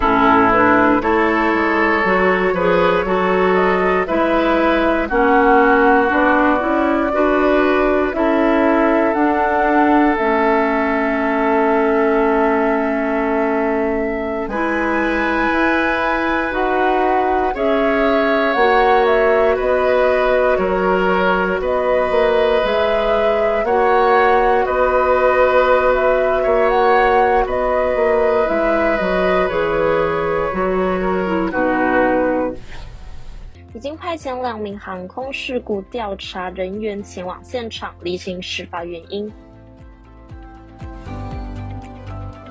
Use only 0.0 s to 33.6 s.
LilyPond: <<
  \new Staff \with { instrumentName = "flute" } { \time 4/4 \tempo 4 = 59 a'8 b'8 cis''2~ cis''8 dis''8 | e''4 fis''4 d''2 | e''4 fis''4 e''2~ | e''2~ e''16 gis''4.~ gis''16~ |
gis''16 fis''4 e''4 fis''8 e''8 dis''8.~ | dis''16 cis''4 dis''4 e''4 fis''8.~ | fis''16 dis''4~ dis''16 e''8. fis''8. dis''4 | e''8 dis''8 cis''2 b'4 | }
  \new Staff \with { instrumentName = "oboe" } { \time 4/4 e'4 a'4. b'8 a'4 | b'4 fis'2 b'4 | a'1~ | a'2~ a'16 b'4.~ b'16~ |
b'4~ b'16 cis''2 b'8.~ | b'16 ais'4 b'2 cis''8.~ | cis''16 b'4.~ b'16 cis''4 b'4~ | b'2~ b'8 ais'8 fis'4 | }
  \new Staff \with { instrumentName = "clarinet" } { \time 4/4 cis'8 d'8 e'4 fis'8 gis'8 fis'4 | e'4 cis'4 d'8 e'8 fis'4 | e'4 d'4 cis'2~ | cis'2~ cis'16 e'4.~ e'16~ |
e'16 fis'4 gis'4 fis'4.~ fis'16~ | fis'2~ fis'16 gis'4 fis'8.~ | fis'1 | e'8 fis'8 gis'4 fis'8. e'16 dis'4 | }
  \new Staff \with { instrumentName = "bassoon" } { \time 4/4 a,4 a8 gis8 fis8 f8 fis4 | gis4 ais4 b8 cis'8 d'4 | cis'4 d'4 a2~ | a2~ a16 gis4 e'8.~ |
e'16 dis'4 cis'4 ais4 b8.~ | b16 fis4 b8 ais8 gis4 ais8.~ | ais16 b4.~ b16 ais4 b8 ais8 | gis8 fis8 e4 fis4 b,4 | }
>>